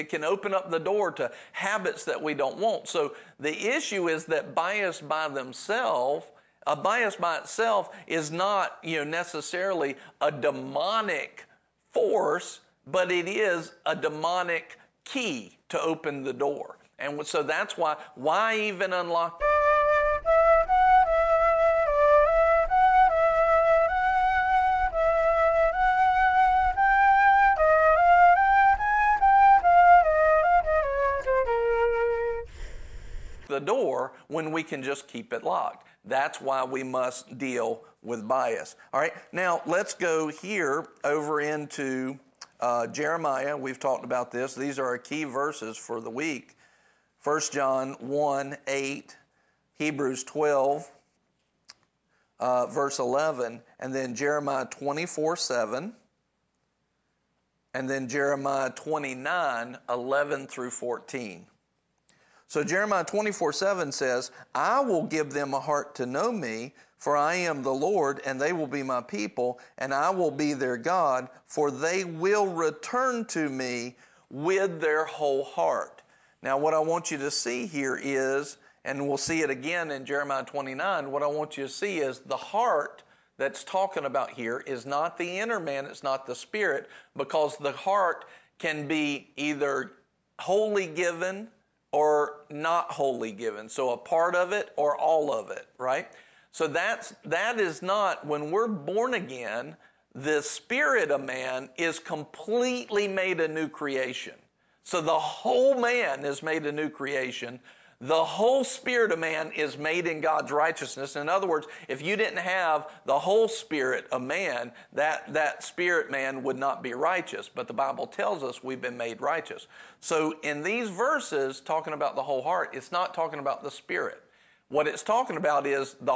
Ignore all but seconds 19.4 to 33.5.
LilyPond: \new Staff \with { instrumentName = "flute" } { \time 4/4 \tempo 4 = 147 d''2 e''4 fis''4 | e''2 d''4 e''4 | fis''4 e''2 fis''4~ | fis''4. e''2 fis''8~ |
fis''2 g''2 | dis''4 f''4 g''4 gis''4 | g''4 f''4 dis''4 f''8 dis''8 | cis''4 c''8 ais'2~ ais'8 | }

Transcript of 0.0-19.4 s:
It can open up the door to habits that we don't want. So the issue is that bias by themselves, a bias by itself is not, you know, necessarily a demonic force, but it is a demonic key to open the door. And so that's why, why even unlock